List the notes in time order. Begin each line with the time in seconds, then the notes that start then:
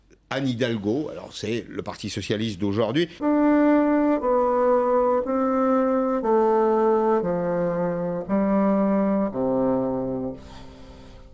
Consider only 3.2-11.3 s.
3.20 D4
4.20 B3
5.24 C4
6.22 A3
7.21 F3
8.28 G3
9.31 C3